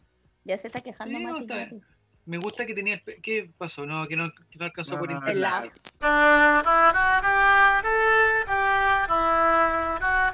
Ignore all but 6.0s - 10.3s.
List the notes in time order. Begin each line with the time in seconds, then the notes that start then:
6.01 D4
6.64 E4
6.93 F#4
7.22 G4
7.83 A4
8.47 G4
9.08 E4
10.00 F#4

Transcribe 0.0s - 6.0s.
Ya se está quejando Sí, Mati. Me gusta que tenía el ¿Qué pasó? No, que no, que no alcanzó No, por internet. El lag.